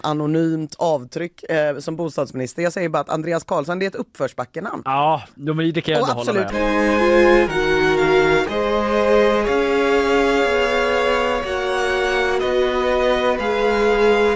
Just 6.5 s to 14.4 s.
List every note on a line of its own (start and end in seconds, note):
6.50 7.47 G#3
6.50 6.99 D#4
6.50 7.46 C5
6.50 7.49 G#5
6.99 7.48 F4
7.46 8.46 D#3
7.46 8.45 F#4
7.46 8.44 A#4
7.46 7.97 F#5
7.97 8.46 F5
8.45 9.47 G#3
8.45 11.41 G#4
8.45 9.43 C5
8.45 9.46 D#5
9.43 10.44 C#4
9.43 12.39 C#5
9.43 11.43 F5
10.44 11.42 B3
11.43 12.42 A#3
11.43 13.39 F#4
11.43 12.39 F#5
12.39 13.38 B3
12.39 14.36 B4
12.39 13.37 D#5
13.38 14.36 G#3
13.38 14.36 G#4
13.38 14.36 F5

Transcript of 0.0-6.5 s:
anonymt avtryck eh, som bostadsminister. Jag säger bara att Andreas Karlsson det är ett uppförsbackenamn. Ja, men det kan jag Och absolut